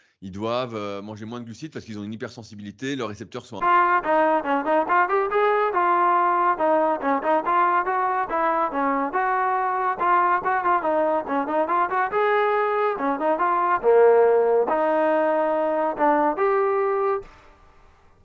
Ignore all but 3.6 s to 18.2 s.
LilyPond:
\new Staff \with { instrumentName = "trombone" } { \time 4/4 \tempo 4 = 141 f'4 dis'4 cis'8 dis'8 f'8 g'8 | gis'4 f'2 dis'4 | cis'8 dis'8 f'4 fis'4 e'4 | cis'4 fis'2 f'4 |
fis'8 f'8 dis'4 cis'8 dis'8 f'8 fis'8 | gis'2 cis'8 dis'8 f'4 | ais2 dis'2~ | dis'4 d'4 g'2 | }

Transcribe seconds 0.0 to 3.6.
ils doivent euh, manger moins de glucides parce qu'ils ont une hypersensibilité, leurs récepteurs sont